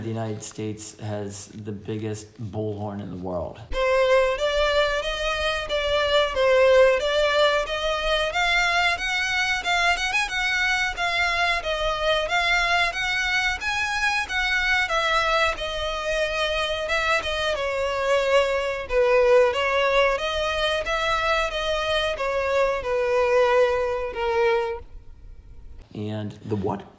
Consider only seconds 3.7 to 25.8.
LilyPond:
\new Staff \with { instrumentName = "violin" } { \time 4/4 \tempo 4 = 91 c''4 d''4 dis''4 d''4 | c''4 d''4 dis''4 f''4 | fis''4 f''8 fis''16 gis''16 fis''4 f''4 | dis''4 f''4 fis''4 gis''4 |
fis''4 e''4 dis''2 | e''8 dis''8 cis''2 b'4 | cis''4 dis''4 e''4 dis''4 | cis''4 b'2 ais'4 | }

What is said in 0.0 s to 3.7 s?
of the United States has the biggest bullhorn in the world,